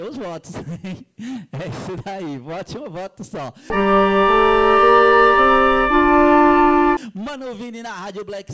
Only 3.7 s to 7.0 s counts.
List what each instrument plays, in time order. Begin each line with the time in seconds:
3.70 bassoon G3, clarinet G4, oboe D5, flute A#5
4.26 bassoon A3
4.79 bassoon A#3
5.36 bassoon C4
5.88 bassoon D4, clarinet F4, flute A5